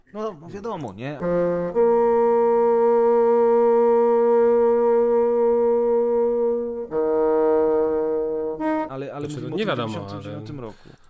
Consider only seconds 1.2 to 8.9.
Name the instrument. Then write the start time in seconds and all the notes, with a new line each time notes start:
bassoon
1.20 F3
1.73 A#3
6.90 D#3
8.58 D#4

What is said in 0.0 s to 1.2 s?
No, no wiadomo, nie?